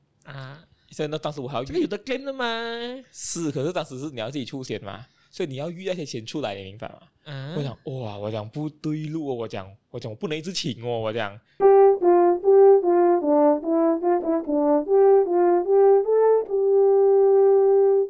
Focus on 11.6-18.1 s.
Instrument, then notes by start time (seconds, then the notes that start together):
horn
11.60 G4
12.01 F4
12.43 G4
12.82 F4
13.21 D4
13.63 E4
14.01 F4
14.23 E4
14.47 D4
14.86 G4
15.25 F4
15.64 G4
16.04 A4
16.49 G4